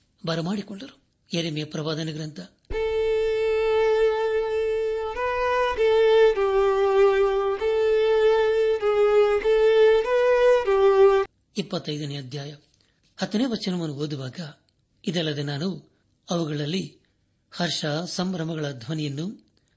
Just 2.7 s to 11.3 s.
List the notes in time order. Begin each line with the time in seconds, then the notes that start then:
2.72 A4
5.15 B4
5.77 A4
6.35 G4
7.59 A4
8.80 G#4
9.43 A4
10.04 B4
10.65 G4